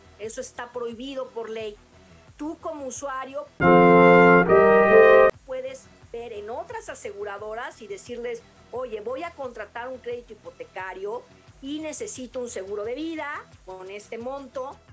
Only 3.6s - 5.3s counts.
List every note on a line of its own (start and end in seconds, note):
3.60 4.46 F3
3.60 4.45 C4
3.60 4.45 A4
3.60 4.45 F5
4.45 4.89 G3
4.45 5.30 G4
4.45 4.88 A#4
4.45 5.30 D#5
4.89 5.30 A3
4.89 5.30 C5